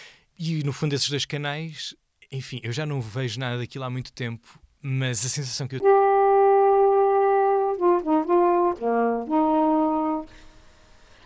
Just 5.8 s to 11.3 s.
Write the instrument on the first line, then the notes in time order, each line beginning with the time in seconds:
saxophone
5.80 G4
7.76 F4
8.02 D#4
8.24 F4
8.78 A#3
9.27 D#4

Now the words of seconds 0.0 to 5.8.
E no fundo, desses dois canais, enfim, eu já não vejo nada daquilo há muito tempo mas a sensação que eu